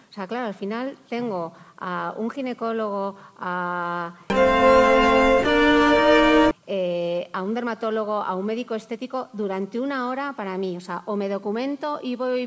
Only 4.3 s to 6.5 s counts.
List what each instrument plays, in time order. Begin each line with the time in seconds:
4.30 cello A3 C4, saxophone C5, violin F5
5.43 cello A#3 D4, saxophone A#4, violin D5
5.95 cello D#4